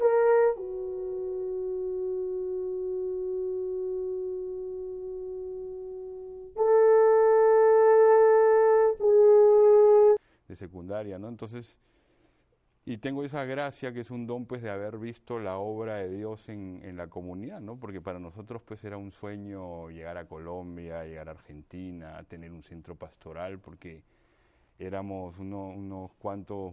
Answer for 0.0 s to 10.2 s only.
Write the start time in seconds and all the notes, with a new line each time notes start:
0.00 A#4
0.56 F#4
6.56 A4
8.99 G#4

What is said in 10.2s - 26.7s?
de secundaria, ¿no? Entonces, y tengo esa gracia que es un don pues de haber visto la obra de Dios en, en, la comunidad, ¿no? Porque para nosotros pues era un sueño llegar a Colombia, llegar a Argentina, tener un centro pastoral, porque éramos unos cuantos